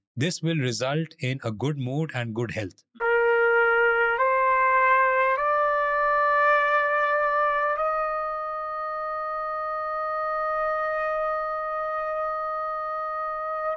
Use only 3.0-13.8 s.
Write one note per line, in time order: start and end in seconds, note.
3.00 4.17 A#4
4.17 5.36 C5
5.36 7.76 D5
7.77 13.77 D#5